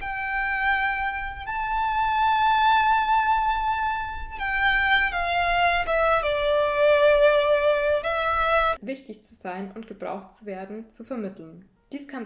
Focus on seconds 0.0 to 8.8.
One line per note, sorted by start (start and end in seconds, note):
0.00 1.46 G5
1.46 4.38 A5
4.39 5.12 G5
5.12 5.85 F5
5.86 6.22 E5
6.22 8.03 D5
8.03 8.76 E5